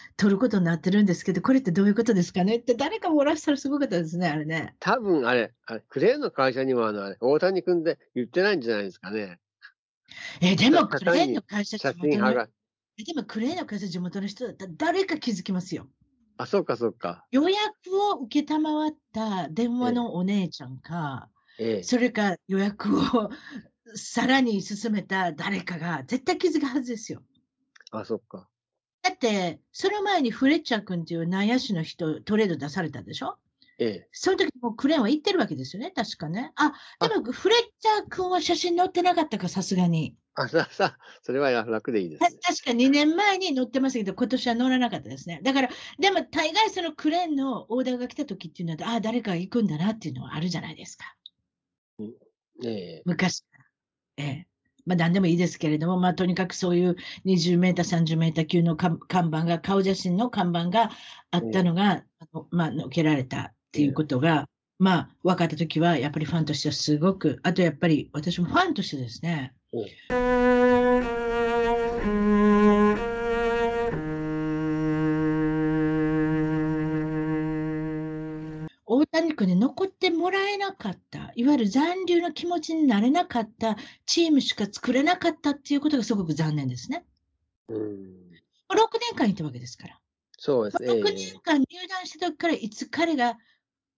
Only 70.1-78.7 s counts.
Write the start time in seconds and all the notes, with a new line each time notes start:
70.10 B3
71.01 A#3
72.04 G#3
72.96 A#3
73.92 D#3